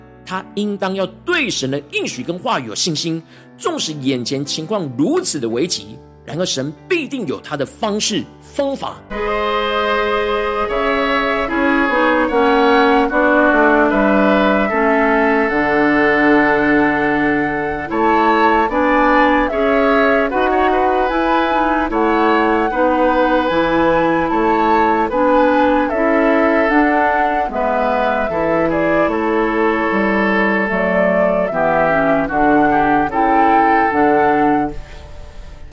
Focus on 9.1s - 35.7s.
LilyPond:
<<
  \new Staff \with { instrumentName = "flute" } { \time 4/4 \tempo 4 = 75 dis''2 e''4 cis''4 | fis''4 d''4 e''2 | fis''2. a''4 | gis''4 e''4 fis''4 gis''4 |
fis''2 gis''4 a''4 | gis''4 e''4 fis''4 e''4~ | e''8 d''8 cis''2 d''4 | e''4 fis''4 g''4 fis''4 | }
  \new Staff \with { instrumentName = "oboe" } { \time 4/4 c''2 cis''4 gis'4 | cis''4 fis'4 b'4 a'4~ | a'2. cis''4 | d''4 cis''4 b'16 cis''16 b'4. |
cis''4 b'2 cis''4 | b'4 a'2 b'4 | a'8 gis'8 a'2. | g'4 fis'8 g'8 a'2 | }
  \new Staff \with { instrumentName = "clarinet" } { \time 4/4 gis'2. e'8 dis'8 | cis'4 d'2 cis'4 | d'2. e'4 | d'4 gis'4 fis'4 e'8 dis'8 |
e'4 dis'4 e'2 | d'4 e'4 d'4 b4 | e'2. a4 | b8 cis'8 d'4 e'4 d'4 | }
  \new Staff \with { instrumentName = "bassoon" } { \time 4/4 gis2 cis4 cis'8 b8 | ais4 b8 a8 g4 a4 | d2. a4 | b4 cis'4 dis'4 e'4 |
a4 b4 e4 a4 | b4 cis'4 d'4 gis4 | e4 a4 g4 fis4 | e4 d4 cis4 d4 | }
>>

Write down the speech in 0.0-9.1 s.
他应当要对神的应许跟话语有信心，纵使眼前情况如此的危急，然而神必定有他的方式方法。